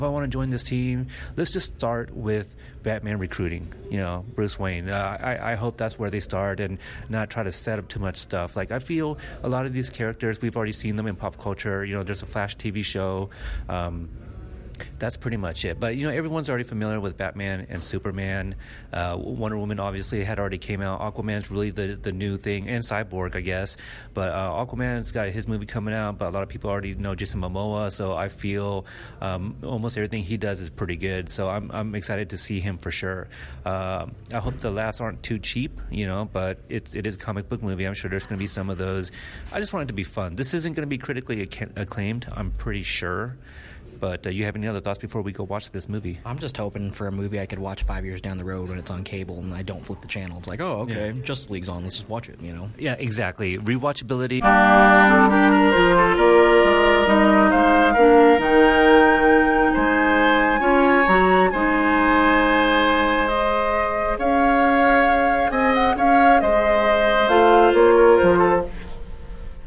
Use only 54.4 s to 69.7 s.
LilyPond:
<<
  \new Staff \with { instrumentName = "flute" } { \time 4/4 \tempo 4 = 135 g'4. a'8 ais'4 c''4 | d''2 dis''4 f''4~ | f''4 g''2. | gis''2. ais''4 |
gis''1 | dis''2 f''2~ | f''4 gis''8 fis''8 f''4 dis''4~ | dis''4 f''4 cis''4 c''4 | }
  \new Staff \with { instrumentName = "oboe" } { \time 4/4 d'2 g'8 ais'4 a'8 | ais'2. c''4 | ais'1 | c''2 cis''2 |
c''1~ | c''2 cis''2~ | cis''4 dis''4 cis''4 c''4~ | c''2~ c''8 ais'4 a'8 | }
  \new Staff \with { instrumentName = "clarinet" } { \time 4/4 ais4. c'8 d'4 f'4~ | f'2 dis'2 | d'4 dis'2.~ | dis'2 f'4 fis'4 |
dis'1 | gis'1~ | gis'1~ | gis'4 f'2. | }
  \new Staff \with { instrumentName = "bassoon" } { \time 4/4 g2. f4 | ais4 gis4 g4 gis4 | ais4 dis2. | gis2 cis'4 fis4 |
gis1~ | gis2 cis'2~ | cis'4 c'4 cis'4 gis4~ | gis4 a4 ais4 f4 | }
>>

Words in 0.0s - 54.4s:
I want to join this team. Let's just start with Batman recruiting, you know, Bruce Wayne. Uh, I, I hope that's where they start and not try to set up too much stuff. Like, I feel a lot of these characters, we've already seen them in pop culture. You know, there's a Flash TV show. Um, that's pretty much it. But you know, everyone's already familiar with Batman and Superman. Uh, Wonder Woman obviously had already came out. Aquaman's really the the new thing, and Cyborg, I guess. But uh, Aquaman's got his movie coming out. But a lot of people already know Jason Momoa, so I feel um, almost everything he does is pretty good. So I'm I'm excited to see him for sure. Uh, I hope the laughs aren't too cheap, you know. But it's it is a comic book movie. I'm sure there's going to be some of those. I just want it to be fun. This isn't going to be critically acclaimed. I'm pretty sure. But uh, you have any other thoughts before we go watch this movie? I'm just hoping for a movie I could watch five years down the road when it's on cable and I don't flip the channel. It's like, oh, okay, yeah. Justice League's on. Let's just watch it. You know? Yeah, exactly. Rewatchability